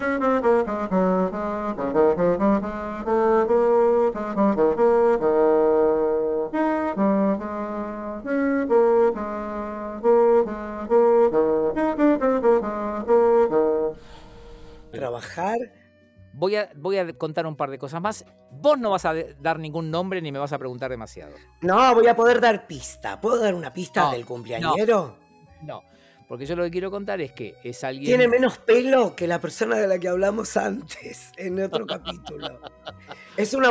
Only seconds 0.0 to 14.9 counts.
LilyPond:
\new Staff \with { instrumentName = "bassoon" } { \time 4/4 \tempo 4 = 138 cis'8 c'8 ais8 gis8 fis4 gis4 | cis8 dis8 f8 g8 gis4 a4 | ais4. gis8 g8 dis8 ais4 | dis2. dis'4 |
g4 gis2 cis'4 | ais4 gis2 ais4 | gis4 ais4 dis4 dis'8 d'8 | c'8 ais8 gis4 ais4 dis4 | }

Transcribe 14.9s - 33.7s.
trabajar. Voy a, voy a contar un par de cosas más. Vos no vas a dar ningún nombre ni me vas a preguntar demasiado. No, voy a poder dar pista. ¿Puedo dar una pista del cumpleañero? No, porque yo lo que quiero contar es que es alguien. Tiene menos pelo que la persona de la que hablamos antes en otro capítulo. Es una